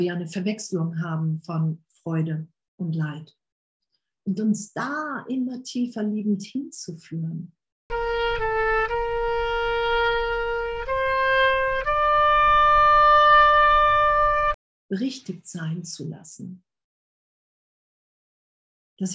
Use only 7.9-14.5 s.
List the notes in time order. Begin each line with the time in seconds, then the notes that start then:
7.90 A#4
8.39 A4
8.89 A#4
10.87 C5
11.84 D5